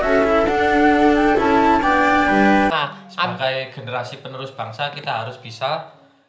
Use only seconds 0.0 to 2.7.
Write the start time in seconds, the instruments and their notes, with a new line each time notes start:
0.00 double bass C#4, cello F#4, viola A4, flute E5
0.23 cello E4
0.44 double bass D4, cello D4, flute F#5
1.15 flute G5
1.36 double bass C#4, cello E4, flute A5
1.82 double bass B3, cello D4, viola D5, flute G5
2.27 double bass G3, viola B4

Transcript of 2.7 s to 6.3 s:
am- Sebagai generasi penerus bangsa kita harus bisa